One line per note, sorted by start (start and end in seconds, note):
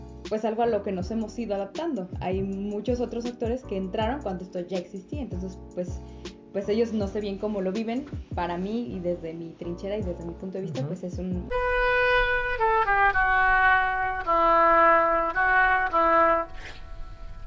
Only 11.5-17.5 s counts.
11.50 12.58 B4
12.58 12.85 A4
12.85 13.13 G4
13.13 14.24 F#4
14.25 15.34 E4
15.34 15.89 F#4
15.91 16.47 E4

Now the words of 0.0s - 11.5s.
pues algo a lo que nos hemos ido adaptando. Hay muchos otros actores que entraron cuando esto ya existía, entonces pues pues ellos no sé bien cómo lo viven. Para mí y desde mi trinchera y desde mi punto de vista, pues es un,